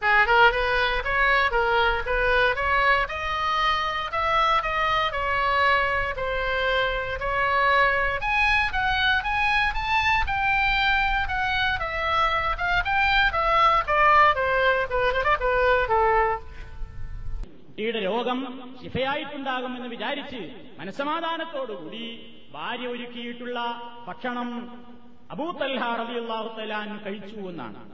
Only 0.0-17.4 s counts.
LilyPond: \new Staff \with { instrumentName = "oboe" } { \time 4/4 \tempo 4 = 117 gis'8 ais'8 b'4 cis''4 ais'4 | b'4 cis''4 dis''2 | e''4 dis''4 cis''2 | c''2 cis''2 |
gis''4 fis''4 gis''4 a''4 | g''2 fis''4 e''4~ | e''8 f''8 g''4 e''4 d''4 | c''4 b'8 c''16 d''16 b'4 a'4 | }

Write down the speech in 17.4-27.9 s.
കുട്ടിയുടെ രോഗം ശിഫയായിട്ടുണ്ടാകുമെന്ന് വിചാരിച്ച് മനസമാധാനത്തോടുകൂടി ഭാര്യ ഒരുക്കിയിട്ടുള്ള ഭക്ഷണം അബൂ തൽഹ റളിയല്ലാഹു തലാൻ കഴിച്ചു എന്നാണ്.